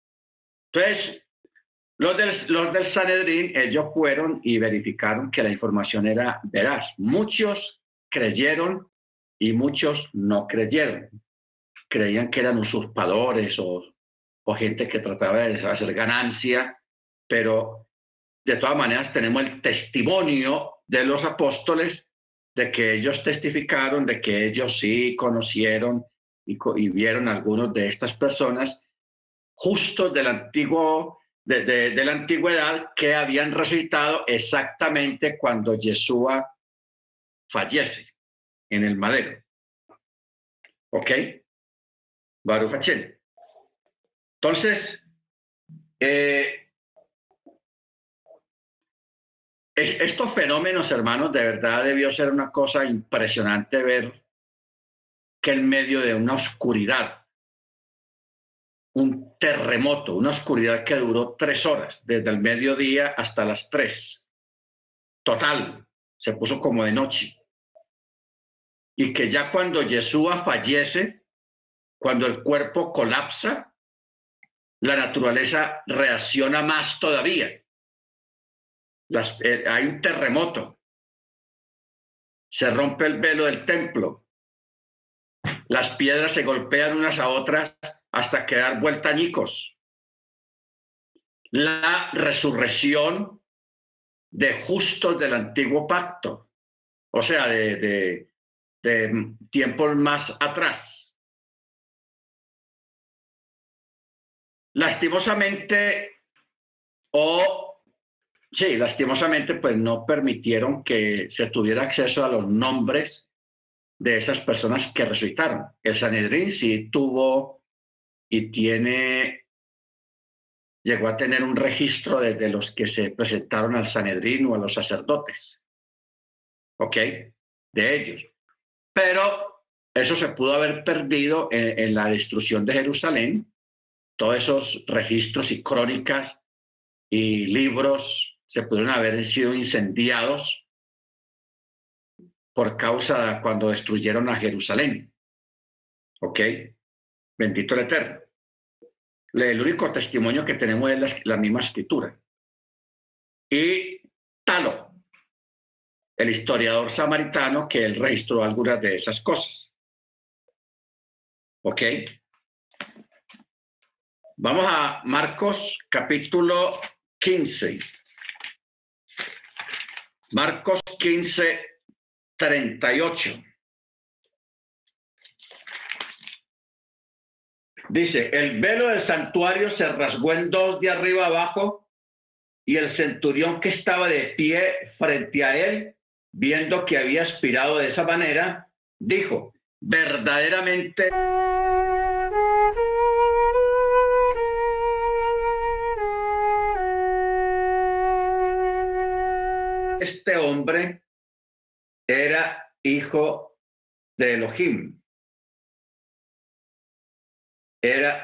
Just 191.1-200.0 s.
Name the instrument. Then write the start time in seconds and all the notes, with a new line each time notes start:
flute
191.10 F#4
192.31 G#4
192.75 A#4
193.52 B4
194.34 A#4
195.96 G#4
196.75 F#4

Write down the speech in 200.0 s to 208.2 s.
este hombre era hijo de Elohim. Era